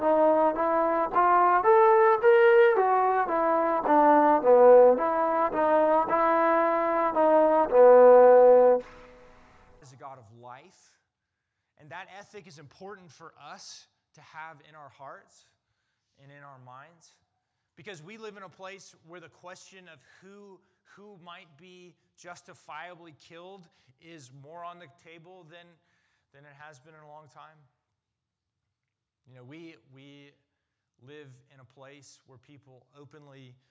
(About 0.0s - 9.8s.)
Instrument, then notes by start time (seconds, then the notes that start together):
trombone
0.00 D#4
0.54 E4
1.14 F4
1.63 A4
2.22 A#4
2.76 F#4
3.27 E4
3.86 D4
4.42 B3
4.97 E4
5.52 D#4
6.09 E4
7.14 D#4
7.69 B3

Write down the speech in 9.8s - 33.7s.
is a God of life. And that ethic is important for us to have in our hearts and in our minds because we live in a place where the question of who, who might be justifiably killed is more on the table than, than it has been in a long time. You know, we, we live in a place where people openly